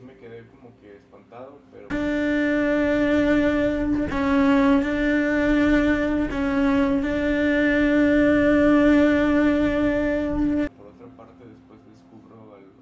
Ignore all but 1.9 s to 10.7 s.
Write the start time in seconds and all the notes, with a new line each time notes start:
1.90 D4
4.10 C#4
4.82 D4
6.30 C#4
7.02 D4